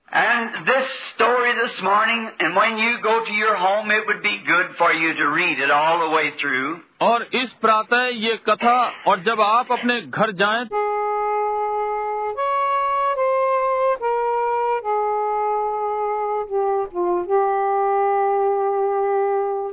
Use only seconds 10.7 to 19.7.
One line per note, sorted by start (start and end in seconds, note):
10.70 12.34 G#4
12.34 13.15 C#5
13.15 13.97 C5
14.00 14.81 A#4
14.81 16.45 G#4
16.45 16.86 G4
16.91 17.26 F4
17.26 19.72 G4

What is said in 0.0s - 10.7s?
And this story this morning, and when you go to your home, it would be good for you to read it all the way through. और इस प्रातः ये कथा और जब आप अपने घर जाएँ